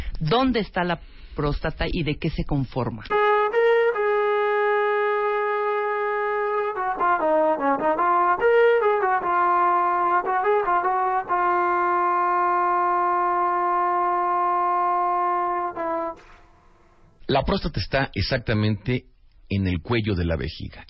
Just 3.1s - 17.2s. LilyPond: \new Staff \with { instrumentName = "trombone" } { \time 4/4 \tempo 4 = 147 gis'4 ais'4 gis'2~ | gis'1~ | gis'4 fis'8 f'8 dis'4 cis'8 dis'8 | f'4 ais'4 gis'8 fis'8 f'4~ |
f'4. fis'8 gis'8 f'8 fis'4 | f'1~ | f'1~ | f'2. e'4 | }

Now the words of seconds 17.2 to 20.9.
La próstata está exactamente en el cuello de la vejiga.